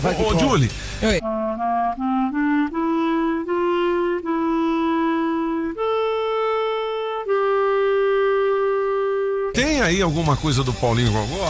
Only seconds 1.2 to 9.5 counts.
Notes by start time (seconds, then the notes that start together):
1.20 A3
1.56 A#3
1.96 C4
2.31 D4
2.71 E4
3.45 F4
4.22 E4
5.75 A4
7.26 G4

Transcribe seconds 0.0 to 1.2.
Ô, ô. Julie, Oi.